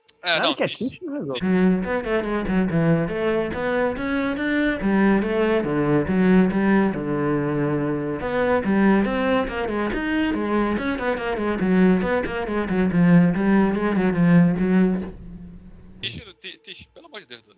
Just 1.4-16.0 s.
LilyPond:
\new Staff \with { instrumentName = "cello" } { \time 4/4 \tempo 4 = 141 fis4 b8 a8 gis8 fis8 e4 | a4 b4 cis'4 d'4 | g4 a4 d4 fis4 | g4 d2. |
b4 g4 c'4 ais8 gis8 | dis'4 gis4 cis'8 b8 ais8 gis8 | fis4 b8 ais8 gis8 fis8 f4 | g4 gis8 fis8 f4 fis4 | }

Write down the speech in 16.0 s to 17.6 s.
Tish, Tish, Tish, pelo amor de Deus,